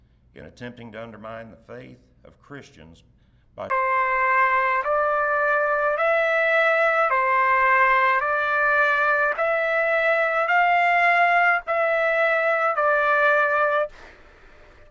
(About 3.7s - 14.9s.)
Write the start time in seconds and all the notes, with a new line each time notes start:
3.70 C5
4.84 D5
5.97 E5
7.10 C5
8.20 D5
9.37 E5
10.48 F5
11.67 E5
12.76 D5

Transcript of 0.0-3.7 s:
in attempting to undermine the faith of Christians by